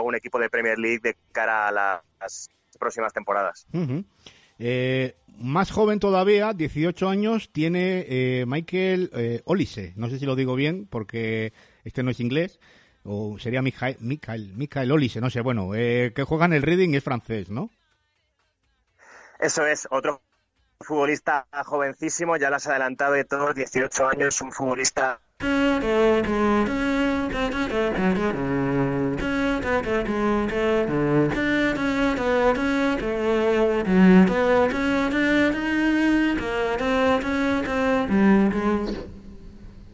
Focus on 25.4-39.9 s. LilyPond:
\new Staff \with { instrumentName = "cello" } { \time 4/4 \tempo 4 = 142 cis'4 a4 gis4 cis'4~ | cis'8 c'8 cis'8 a8 fis8 gis8 cis4~ | cis4 cis'4 b8 a8 gis4 | a4 d4 d'4 cis'4 |
b4 cis'4 a2 | fis4 b4 cis'4 d'4 | dis'2 ais4 c'4 | cis'4 c'4 g4 gis4 | }